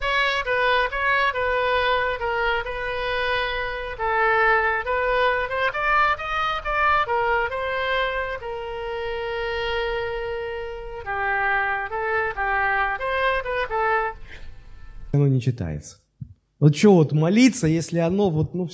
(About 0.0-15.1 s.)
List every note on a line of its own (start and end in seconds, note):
0.00 0.44 C#5
0.45 0.89 B4
0.91 1.33 C#5
1.33 2.19 B4
2.19 2.64 A#4
2.64 3.97 B4
3.98 4.85 A4
4.85 5.49 B4
5.49 5.71 C5
5.73 6.17 D5
6.17 6.61 D#5
6.64 7.06 D5
7.06 7.50 A#4
7.50 8.38 C5
8.41 11.04 A#4
11.04 11.90 G4
11.90 12.34 A4
12.35 12.99 G4
12.99 13.43 C5
13.44 13.66 B4
13.69 14.13 A4